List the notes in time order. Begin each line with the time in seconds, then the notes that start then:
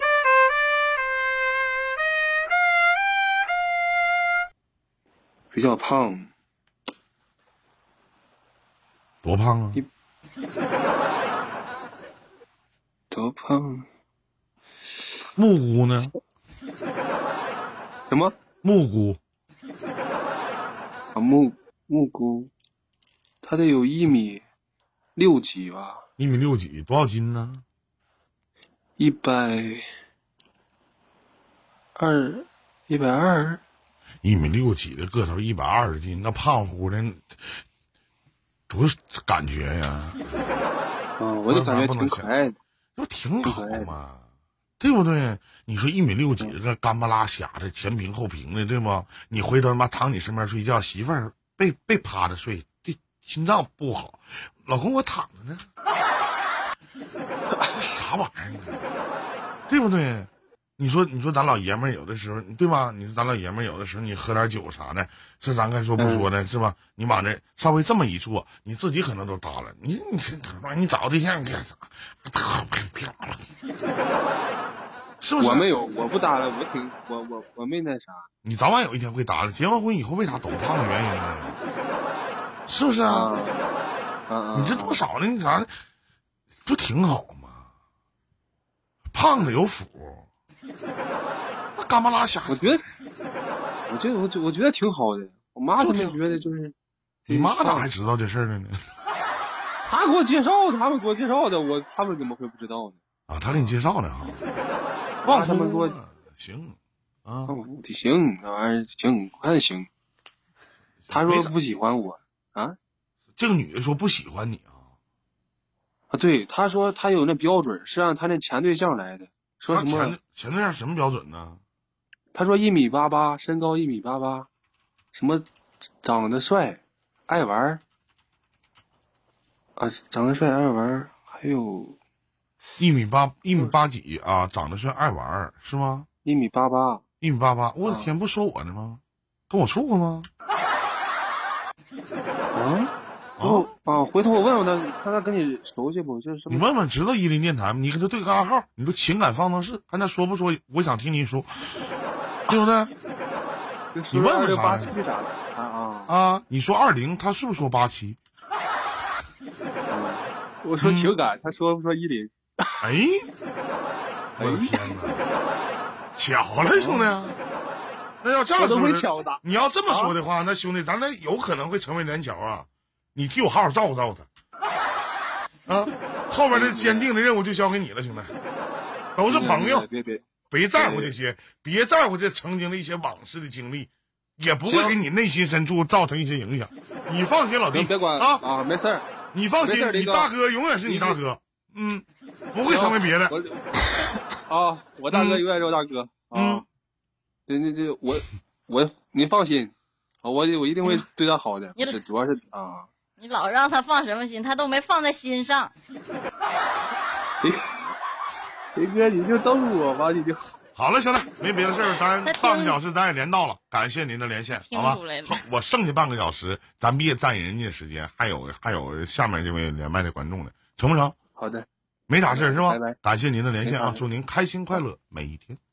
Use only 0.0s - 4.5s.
0.00 D5
0.24 C5
0.49 D5
0.97 C5
1.96 D#5
2.50 F5
2.95 G5
3.47 F5